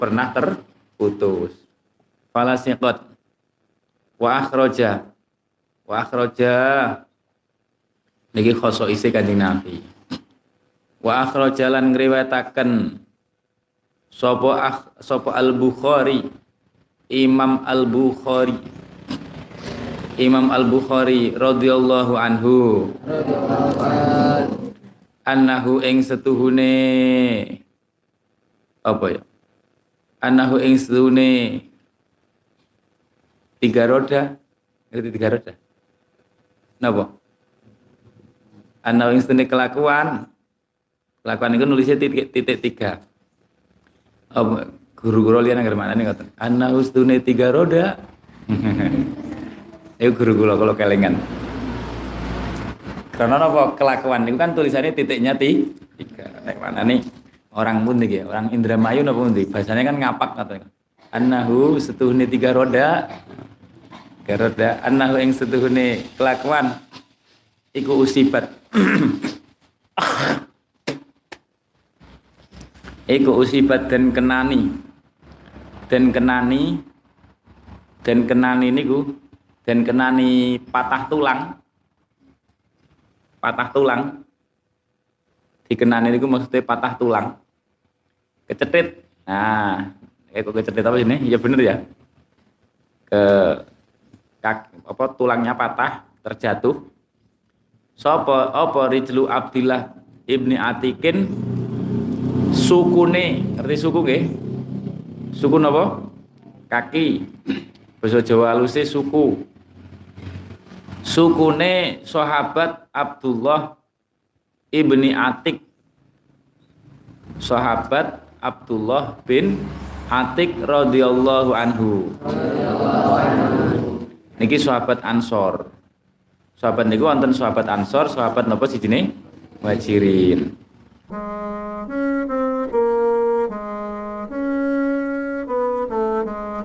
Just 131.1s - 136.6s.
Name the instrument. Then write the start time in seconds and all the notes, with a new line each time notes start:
bassoon
131.10 G#3
131.87 C#4
132.27 C4
132.71 A#3
133.49 G#3
134.29 C#4
135.46 B3
135.89 A3
136.24 G#3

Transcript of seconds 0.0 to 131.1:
pernah terputus. Falasikot wa akhraja. Wa akhraja. Niki khoso isi kanjeng Nabi. Wa akhraja lan ngriwayataken sapa ah, sapa Al Bukhari Imam Al Bukhari Imam Al Bukhari radhiyallahu anhu. Annahu ing setuhune apa ya? Annahu ing setuhune tiga roda. Ngerti tiga roda? Napa? Ana wing kelakuan. Kelakuan itu nulisnya titik, titik tiga. Oh, guru-guru lian agar mana nih ngoten. Ana ustune tiga roda. Itu guru-guru kalau kelengan karena apa? Kelakuan itu kan tulisannya titiknya tiga. Nek mana nih orang pun nih orang Indramayu napa pun bahasanya kan ngapak katanya. Annahu setuhne tiga roda. Garoda anahu ing setuhune kelakuan. Iku usibat. Iku usibat dan kenani. Dan kenani. Dan kenani niku. Dan kenani patah tulang. Patah tulang. Dikenani niku maksudnya patah tulang kecetit nah eh kok kecetit apa ini? Ya bener ya. Ke kaki, apa tulangnya patah terjatuh. Sopo apa rijlu Abdillah ibni Atikin? Sukune ngerti suku nggih? Suku napa kaki. Basa Jawa haluse suku. Sukune sahabat Abdullah ibni Atik. Sahabat Abdullah bin Atik radhiyallahu anhu. Niki sahabat Ansor. Sahabat niku wonten sahabat Ansor sahabat napa sijine? Muhajirin.